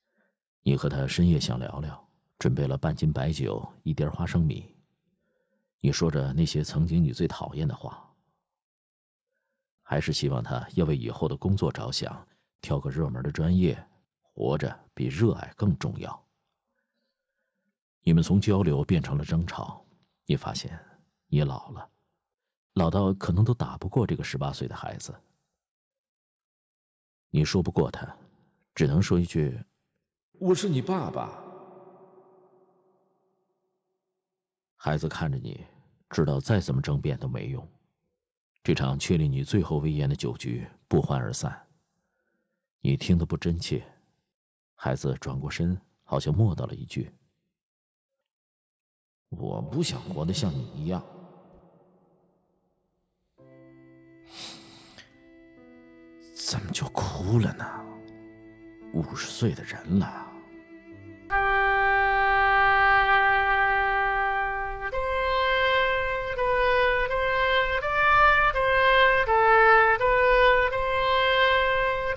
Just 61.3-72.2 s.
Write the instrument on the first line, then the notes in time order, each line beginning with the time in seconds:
oboe
61.30 G4
64.92 C5
66.36 B4
67.09 C5
67.81 D5
68.54 C5
69.26 A4
69.99 B4
70.71 C5